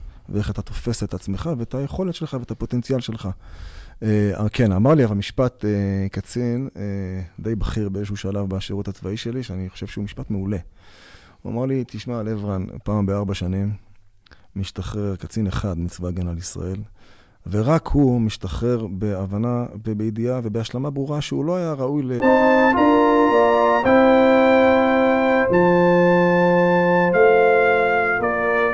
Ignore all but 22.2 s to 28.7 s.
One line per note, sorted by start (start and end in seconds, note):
22.20 22.76 C4
22.20 22.72 D#4
22.20 22.75 C5
22.20 22.75 A5
22.72 23.29 D4
22.72 23.81 F4
22.72 23.31 A#4
22.72 23.84 A#5
23.29 23.84 A#3
23.29 23.83 D5
23.83 25.48 C4
23.83 25.49 E4
23.83 28.19 C5
23.83 25.48 G5
25.49 27.13 F3
25.49 28.73 F4
25.49 27.12 A5
27.12 28.19 A3
27.12 28.21 F5
28.19 28.73 A#3
28.19 28.73 A#4
28.19 28.73 D5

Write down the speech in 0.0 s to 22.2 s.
ואיך אתה תופס את עצמך ואת היכולת שלך ואת הפוטנציאל שלך. Uh, כן, אמר לי אבל משפט uh, קצין uh, די בכיר באיזשהו שלב בשירות הצבאי שלי, שאני חושב שהוא משפט מעולה. הוא אמר לי, תשמע, לברן, פעם בארבע שנים משתחרר קצין אחד מצבא הגנה לישראל, ורק הוא משתחרר בהבנה ובידיעה ובהשלמה ברורה שהוא לא היה ראוי